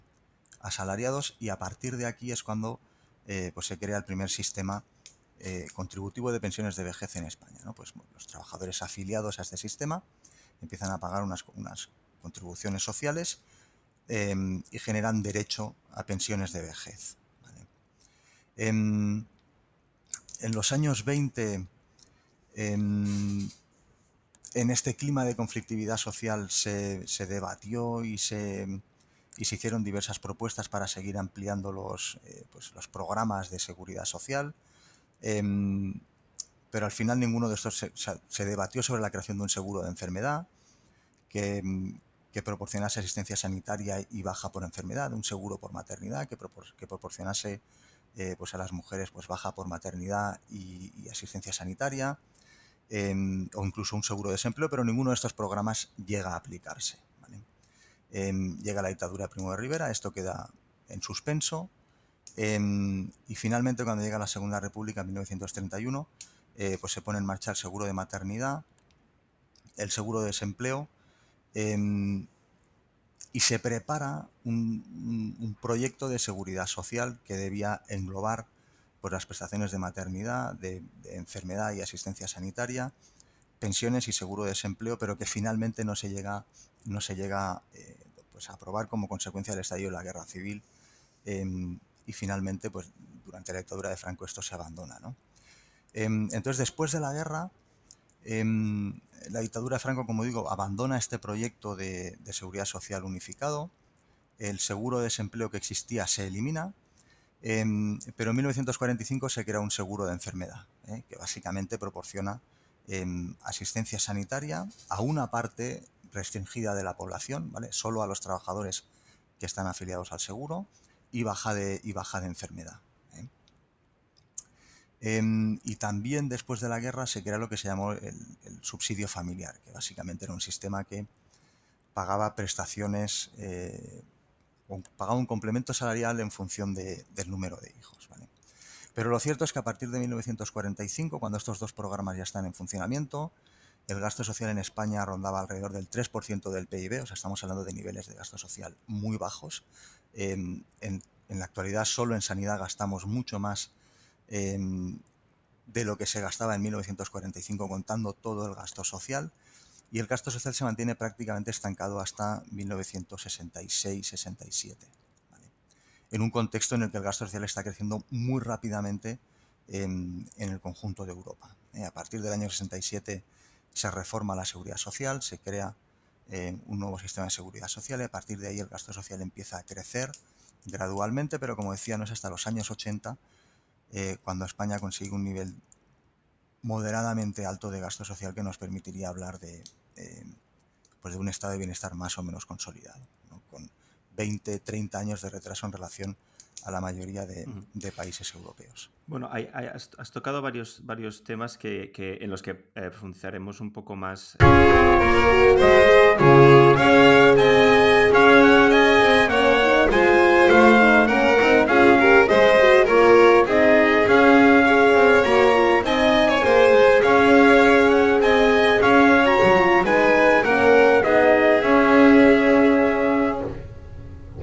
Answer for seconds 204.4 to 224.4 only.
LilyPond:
<<
  \new Staff \with { instrumentName = "trumpet" } { \time 4/4 \tempo 4 = 101 cis''2 dis''4 cis''4 | f''4 gis''4~ gis''16 f''8 fis''8 gis''8.~ | gis''16 fis''4 gis''4 f''4 fis''8.~ | fis''16 f''4 dis''4 cis''4 dis''8.~ |
dis''16 f''2 ais''4 gis''8.~ | gis''4~ gis''16 f''4. fis''8 gis''8.~ | gis''16 f''8. ais''4 gis''4 fis''4 | dis''4 e''2. | }
  \new Staff \with { instrumentName = "violin" } { \time 4/4 gis'4 ais'4 c''4 gis'4 | cis''4 dis''4~ dis''16 cis''4 dis''8.~ | dis''16 cis''4 c''2 ais'8.~ | ais'16 gis'8 ais'8 c''4 ais'4 gis'8.~ |
gis'4~ gis'16 cis''2 dis''8. | cis''16 c''4 cis''2 dis''8.~ | dis''16 cis''4.~ cis''16 b'4 ais'4 | gis'1 | }
  \new Staff \with { instrumentName = "horn" } { \time 4/4 f'4. fis'4 gis'8 f'4 | gis'1~ | gis'16 cis'8 dis'8 f'4. dis'8 cis'8 dis'16~ | dis'16 f'8 g'8 gis'8 fis'8 f'4 dis'8.~ |
dis'16 cis'4 gis'4 fis'8 f'8 dis'8.~ | dis'16 gis'2.~ gis'8.~ | gis'4 fis'8 f'8 dis'4 cis'4 | dis'4 cis'2. | }
  \new Staff \with { instrumentName = "double bass" } { \time 4/4 cis'8 c'8 ais4 gis4 cis4 | cis'4 c'4~ c'16 cis'4. c'16~ | c'16 ais4 gis4 a4 ais8 c'16~ | c'16 cis'4 gis4 ais4 c'8.~ |
c'16 cis'4. c'8 ais4 c'8.~ | c'16 ais8 gis8 cis'2 c'8.~ | c'16 cis'4 fis8. gis4 ais4 | b4 cis'2. | }
>>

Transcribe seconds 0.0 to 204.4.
asalariados, y a partir de aquí es cuando eh, pues se crea el primer sistema eh, contributivo de pensiones de vejez en España. Pues los trabajadores afiliados a este sistema empiezan a pagar unas, contribuciones sociales em, y generan derecho a pensiones de vejez. Em, en, los años 20, em, en este clima de conflictividad social se, debatió y se hicieron diversas propuestas para seguir ampliando los, eh, pues, los programas de seguridad social. Em, pero al final ninguno de estos se, debatió sobre la creación de un seguro de enfermedad que, em, que, proporcionase asistencia sanitaria y baja por enfermedad, un seguro por maternidad que, que proporcionase eh, pues a las mujeres pues baja por maternidad y, asistencia sanitaria, em, o incluso un seguro de desempleo, pero ninguno de estos programas llega a aplicarse. Llega la dictadura de Primo de Rivera, esto queda en suspenso. Em, y finalmente, cuando llega la Segunda República en 1931, eh, pues se pone en marcha el seguro de maternidad, el seguro de desempleo, em, y se prepara un, proyecto de seguridad social que debía englobar pues, las prestaciones de maternidad, de enfermedad y asistencia sanitaria, pensiones y seguro de desempleo, pero que finalmente no se llega, no se llega eh, pues a aprobar como consecuencia del estallido de la guerra civil. Em, y finalmente pues durante la dictadura de Franco esto se abandona. Em, entonces después de la guerra em, la dictadura de Franco, como digo, abandona este proyecto de, seguridad social unificado, el seguro de desempleo que existía se elimina, pero en 1945 se crea un seguro de enfermedad, ¿eh? que básicamente proporciona asistencia sanitaria a una parte restringida de la población, ¿vale? Solo a los trabajadores que están afiliados al seguro y baja de, y baja de enfermedad. ¿eh? Em, y también después de la guerra se crea lo que se llamó el, subsidio familiar, que básicamente era un sistema que pagaba prestaciones, eh, pagaba un complemento salarial en función del número de hijos. ¿vale? Pero lo cierto es que a partir de 1945, cuando estos dos programas ya están en funcionamiento, el gasto social en España rondaba alrededor del 3% del PIB, o sea, estamos hablando de niveles de gasto social muy bajos. Em, en, la actualidad solo en sanidad gastamos mucho más em, de lo que se gastaba en 1945 contando todo el gasto social y el gasto social se mantiene prácticamente estancado hasta 1966-67 en un contexto en el que el gasto social está creciendo muy rápidamente en, el conjunto de Europa. Eh, a partir del año 67 se reforma la seguridad social, se crea eh, un nuevo sistema de seguridad social y a partir de ahí el gasto social empieza a crecer gradualmente, pero como decía, no es hasta los años 80 eh, cuando España consigue un nivel moderadamente alto de gasto social que nos permitiría hablar de, pues de un estado de bienestar más o menos consolidado, con 20, 30 años de retraso en relación la mayoría de, países europeos. Bueno, has, tocado varios, varios temas que, en los que eh, profundizaremos un poco más